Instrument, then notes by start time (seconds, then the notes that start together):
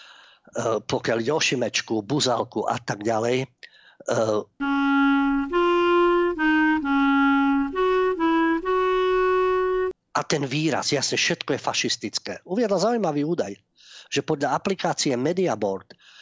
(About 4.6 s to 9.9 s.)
clarinet
4.60 C#4
5.50 F4
6.35 D#4
6.80 C#4
7.72 F#4
8.15 E4
8.62 F#4